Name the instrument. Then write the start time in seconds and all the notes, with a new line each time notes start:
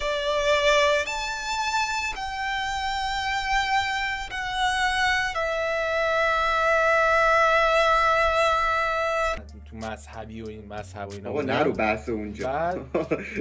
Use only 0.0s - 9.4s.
violin
0.00 D5
1.06 A5
2.15 G5
4.30 F#5
5.34 E5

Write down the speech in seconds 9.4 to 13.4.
تو مذهبی و این مذهب و اینا آقا نرو بحث اونجا. بعد